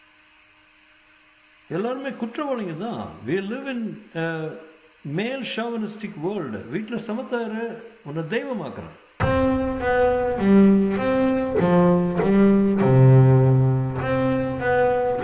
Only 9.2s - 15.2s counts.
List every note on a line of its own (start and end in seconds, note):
9.20 9.80 C4
9.80 10.38 B3
10.38 10.97 G3
10.97 11.57 C4
11.59 12.19 F3
12.22 12.81 G3
12.81 14.01 C3
14.01 14.60 C4
14.60 15.20 B3